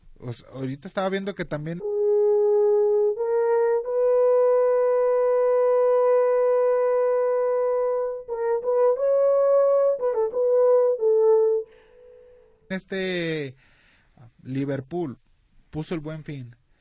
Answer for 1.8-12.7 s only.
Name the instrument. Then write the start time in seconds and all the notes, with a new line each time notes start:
horn
1.80 G#4
3.16 A#4
3.84 B4
8.28 A#4
8.62 B4
8.96 C#5
9.99 B4
10.14 A4
10.33 B4
10.99 A4